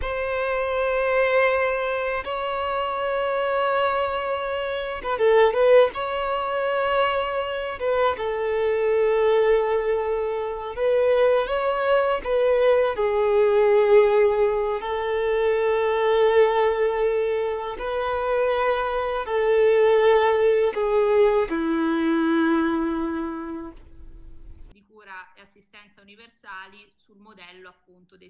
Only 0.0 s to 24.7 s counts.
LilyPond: \new Staff \with { instrumentName = "violin" } { \time 4/4 \tempo 4 = 81 c''2. cis''4~ | cis''2~ cis''8. b'16 a'8 b'8 | cis''2~ cis''8 b'8 a'4~ | a'2~ a'8 b'4 cis''8~ |
cis''8 b'4 gis'2~ gis'8 | a'1 | b'2 a'2 | gis'4 e'2. | }